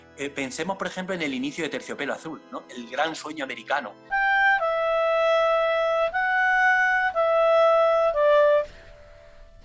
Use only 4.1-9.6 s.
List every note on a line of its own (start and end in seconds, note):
4.10 4.59 G5
4.59 6.10 E5
6.11 7.12 F#5
7.13 8.13 E5
8.13 8.63 D5